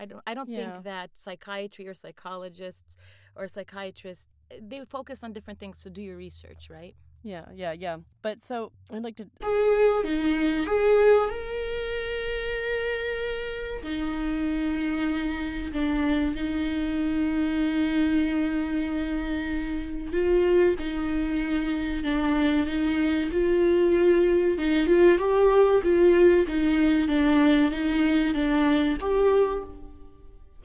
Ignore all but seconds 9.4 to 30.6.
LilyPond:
\new Staff \with { instrumentName = "viola" } { \time 4/4 \tempo 4 = 95 gis'4 dis'4 gis'4 ais'4~ | ais'2. dis'4~ | dis'2 d'4 dis'4~ | dis'1~ |
dis'4 f'4 dis'2 | d'4 dis'4 f'2 | dis'8 f'8 g'4 f'4 dis'4 | d'4 dis'4 d'4 g'4 | }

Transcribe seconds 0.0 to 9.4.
don't. I don't Yeah. think that psychiatry or psychologists or psychiatrists they focus on different things. So do your research, right? Yeah, yeah, yeah. But so I'd like to